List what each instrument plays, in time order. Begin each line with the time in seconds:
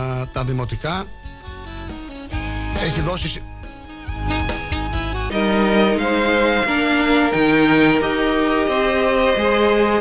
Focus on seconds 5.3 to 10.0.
5.30 cello G3, viola D#4, violin A#4 D#5
5.95 cello G#3, violin C5 F5
6.64 cello A#3, viola D4, violin A#4
7.32 cello D#3, viola D#4, violin G5
8.00 cello D#4, viola G4, violin D#5
8.67 cello C4, violin C5
9.36 cello G#3, viola G#4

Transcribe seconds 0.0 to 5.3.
τα δημοτικά. Έχει δώσει.